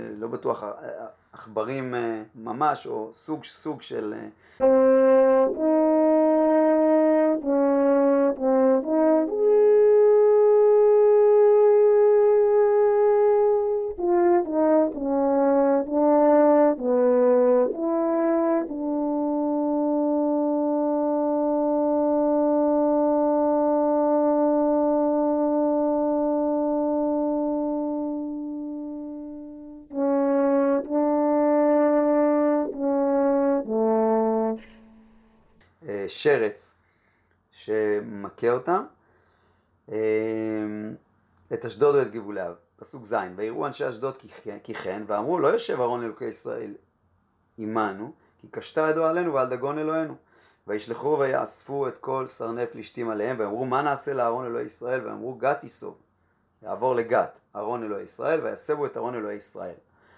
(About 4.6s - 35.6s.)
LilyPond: \new Staff \with { instrumentName = "horn" } { \time 4/4 \tempo 4 = 64 c'4 dis'2 cis'4 | c'8 dis'8 gis'2.~ | gis'2 f'8 dis'8 cis'4 | d'4 b4 e'4 d'4~ |
d'1~ | d'1~ | d'2. cis'4 | d'2 cis'4 a4 | }